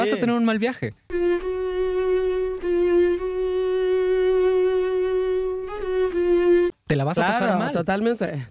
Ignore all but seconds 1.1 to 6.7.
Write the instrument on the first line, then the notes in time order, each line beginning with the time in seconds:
viola
1.10 F4
1.40 F#4
2.62 F4
3.17 F#4
5.67 G#4
5.82 F#4
6.12 F4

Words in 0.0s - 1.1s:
vas a tener un mal viaje.